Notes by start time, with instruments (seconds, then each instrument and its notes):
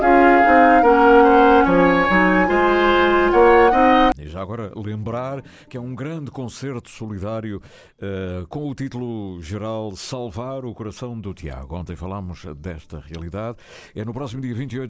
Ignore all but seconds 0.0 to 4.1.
0.00 bassoon C#4, clarinet F4, oboe G#4, flute F5
0.42 bassoon C4, clarinet D#4
0.82 bassoon A#3, clarinet C#4, oboe A#4, flute F#5
1.23 oboe C5
1.64 bassoon F3, oboe C#5, flute G#5
2.08 bassoon F#3, clarinet D#4
2.46 bassoon G#3, clarinet F4, oboe C5
3.30 bassoon A#3, oboe C#5, flute F#5
3.71 bassoon C4, clarinet D#4, oboe D#5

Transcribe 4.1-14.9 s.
E já agora lembrar que é um grande concerto solidário uh, com o título geral Salvar o Coração do Tiago. Ontem falámos desta realidade. É no próximo dia 28